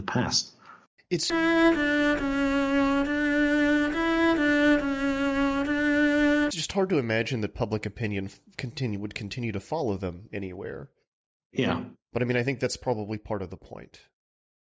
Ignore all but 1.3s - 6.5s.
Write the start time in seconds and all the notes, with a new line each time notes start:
1.30 E4
1.74 D4
2.18 C#4
3.05 D4
3.93 E4
4.36 D4
4.79 C#4
5.65 D4